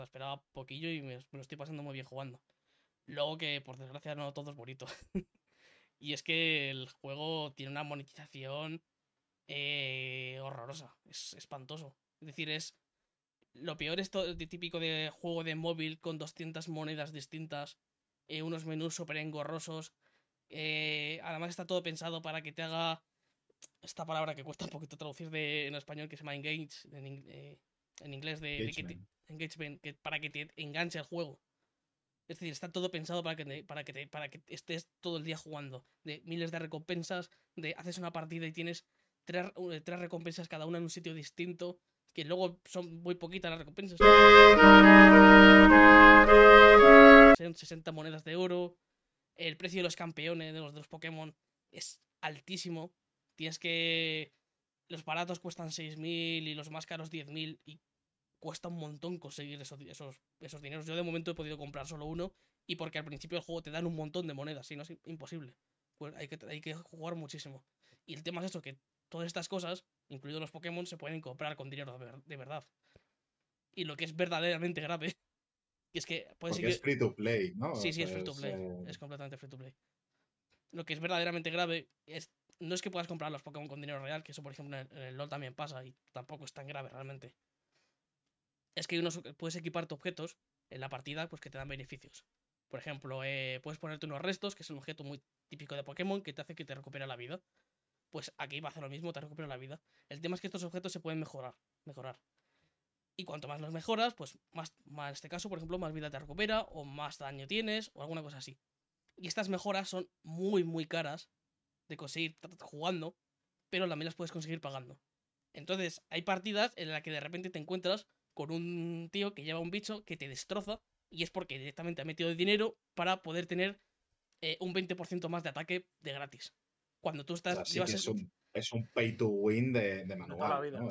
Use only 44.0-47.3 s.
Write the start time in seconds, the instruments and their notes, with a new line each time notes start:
44.00 bassoon G#3, clarinet G#4, oboe C5, flute D#5
44.56 bassoon G3, clarinet D#4, oboe A#4
44.83 oboe G#4
45.12 oboe A#4
45.69 bassoon G#3, oboe G#4, flute C5
46.23 clarinet G#4, oboe C5, flute D#5
46.77 bassoon C#4, oboe C#5, flute E5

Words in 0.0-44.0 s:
Esperaba poquillo y me, lo estoy pasando muy bien jugando. Luego que, por desgracia, no todo es bonito. y es que el juego tiene una monetización eh, horrorosa. Es espantoso. Es decir, es lo peor es todo típico de juego de móvil con 200 monedas distintas, eh, unos menús súper engorrosos. Eh, además está todo pensado para que te haga esta palabra que cuesta un poquito traducir de, en español que se llama engage, en, eh, inglés de, engagement. que, para que te enganche el juego. Es decir, está todo pensado para que, para, que para que estés todo el día jugando. De miles de recompensas, de haces una partida y tienes tres, tres recompensas cada una en un sitio distinto que luego son muy poquitas las recompensas,